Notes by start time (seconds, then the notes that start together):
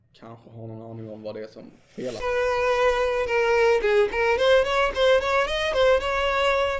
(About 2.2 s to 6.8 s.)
2.20 B4
3.26 A#4
3.81 G#4
4.11 A#4
4.38 C5
4.64 C#5
4.95 C5
5.20 C#5
5.47 D#5
5.73 C5
6.00 C#5